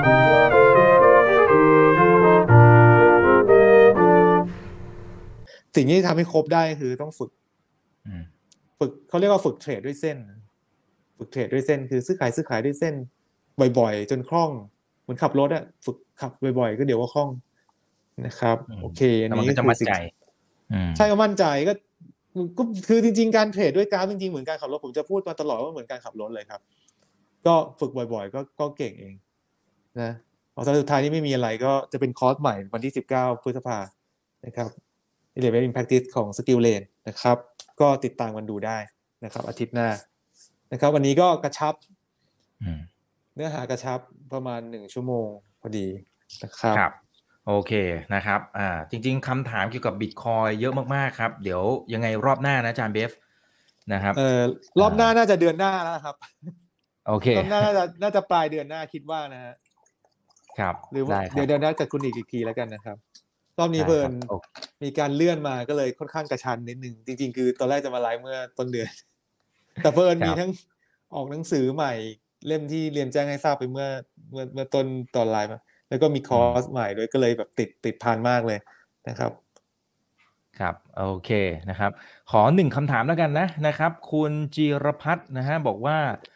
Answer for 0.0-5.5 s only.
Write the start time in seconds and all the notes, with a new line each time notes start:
0.00 C3 D#4 D#5 G5
0.25 A#3 D5
0.50 A3 F4 C5 F5
0.74 F#3 D#5
1.00 A#3 D5
1.25 G4 A#4
1.37 G#4
1.47 D#3 G4 C5
1.95 F3 F4 A4
2.23 D#4
2.47 A#2 D4 F4 A#4
2.97 A#3
3.22 G#3 C4
3.45 G3 A#3 A#4 D#5
3.95 F3 D4 A4 D5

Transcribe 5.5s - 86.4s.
สิ่งที่ทำให้ครบได้คือต้องฝึกอืมฝึกเขาเรียกว่าฝึกเทรดด้วยเส้นฝึกเทรดด้วยเส้น คือซื้อขายซื้อขายด้วยเส้นบ่อยๆ จนคล่องเหมือนขับรถอะฝึกขับบ่อยๆ ก็เดี๋ยวก็คล่องนะครับอืมโอเคอันแล้วมันนี้ก็จะคือมั่นสิ่งใจอืมใช่ก็มั่นใจก็ก็คือจริง ๆ การเทรดด้วยกราฟจริงๆเหมือนการขับรถผมจะพูดมาตลอดว่าเหมือนการขับรถเลยครับก็ฝึกบ่อย ๆ ก็ก็เก่งเองนะ พอสุดท้ายนี่ไม่มีอะไรก็จะเป็นคอร์สใหม่วันที่ 19 พฤษภา นะครับ Elevate in Practice ของ Skill Lane นะครับ ก็ติดตามกันดูได้นะครับ อาทิตย์หน้านะครับ วันนี้ก็กระชับอืมเนื้อหากระชับประมาณหนึ่งชั่วโมงพอดีนะครับครับโอเคนะครับ อ่า จริง ๆคำถามเกี่ยวกับบิตคอยเยอะมากๆครับ เดี๋ยวยังไงรอบหน้านะอาจารย์เบฟนะครับ เอ่อรอบหน้าน่าจะเดือนหน้าแล้วนะครับโอเครอบหน้าน่าจะน่าจะปลายเดือนหน้าคิดว่านะฮะครับหรือว่าได้ครับเดี๋ยวเดี๋ยวนัดกับคุณอีกอีกทีแล้วกันนะครับรอบนี้ได้เพิ่ครันบโอเคมีการเลื่อนมาก็เลยค่อนข้างกระชันนิดนึงจริง ๆ คือตอนแรกจะมาไลฟ์เมื่อต้นเดือนแต่เพิ่นมีทั้งออกหนังสือใหม่เล่มที่เรียนแจ้งให้ทราบไปเมื่อเมื่อเมื่อต้นตอนไลฟ์มาแล้วก็มีคอร์สใหม่ด้วยก็เลยแบบติดติดพันมากเลยนะครับครับโอเคนะครับขอหนึ่งคำถามแล้วกันนะนะครับ คุณจีรพัฒน์นะฮะบอกว่า